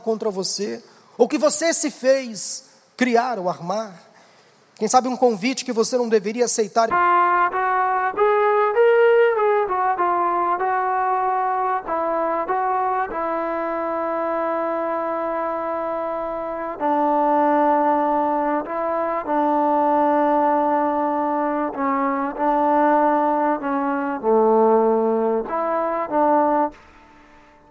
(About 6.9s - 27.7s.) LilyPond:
\new Staff \with { instrumentName = "trombone" } { \time 4/4 \tempo 4 = 97 f'4 fis'4 gis'4 ais'4 | gis'8 fis'8 f'4 fis'2 | e'4 fis'4 e'2~ | e'1 |
d'2. e'4 | d'1 | cis'4 d'2 cis'4 | a2 e'4 d'4 | }